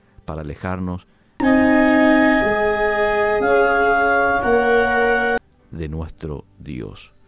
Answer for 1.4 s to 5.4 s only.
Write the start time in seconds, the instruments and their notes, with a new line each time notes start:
1.40 tuba C4, viola D#4, saxophone D#5, clarinet G#5
2.41 tuba G#3, viola G#4
3.39 tuba C#4, saxophone C#5, clarinet F5
4.41 tuba A#3, viola A#4, clarinet F#5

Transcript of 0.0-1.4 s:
para alejarnos